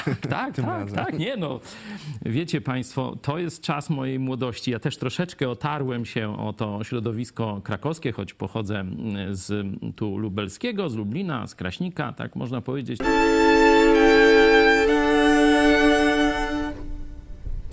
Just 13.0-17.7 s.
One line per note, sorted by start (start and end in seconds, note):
13.00 14.86 C#4
13.00 14.86 E4
13.00 16.69 A4
13.00 13.94 A5
13.94 14.86 G5
14.86 16.71 D4
14.86 16.72 F#5